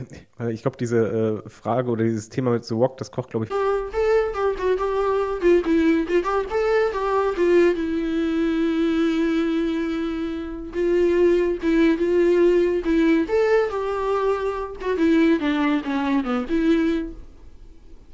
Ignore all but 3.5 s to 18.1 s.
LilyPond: \new Staff \with { instrumentName = "viola" } { \time 4/4 \tempo 4 = 141 g'4 a'4 g'8 fis'8 g'4~ | g'8 f'8 e'4 f'8 g'8 a'4 | g'4 f'4 e'2~ | e'1~ |
e'4 f'2 e'4 | f'2 e'4 a'4 | g'2~ g'8 fis'8 e'4 | d'4 cis'4 b8 e'4. | }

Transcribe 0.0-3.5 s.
Ich glaube, diese äh, Frage oder dieses Thema mit The Rock, das kocht, glaube ich,